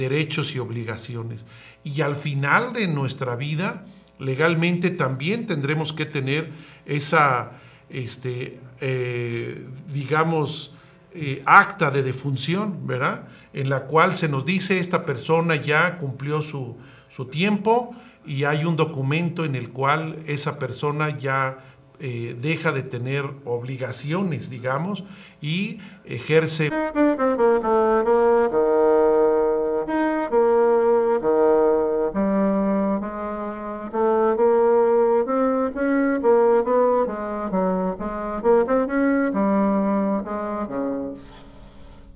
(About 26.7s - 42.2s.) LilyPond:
\new Staff \with { instrumentName = "bassoon" } { \time 4/4 \tempo 4 = 133 dis'8 d'8 c'8 ais8 a4 ais4 | dis2. dis'4 | ais2 dis2 | g2 gis2 |
a4 ais2 c'4 | cis'4 ais4 b4 gis4 | fis4 gis4 ais8 c'8 cis'4 | g2 gis4 cis4 | }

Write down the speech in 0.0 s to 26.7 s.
derechos y obligaciones. Y al final de nuestra vida, legalmente también tendremos que tener esa, este, eh, digamos, acta de defunción, ¿verdad? En la cual se nos dice esta persona ya cumplió su, su tiempo, y hay un documento en el cual esa persona ya eh, deja de tener obligaciones, digamos, y ejerce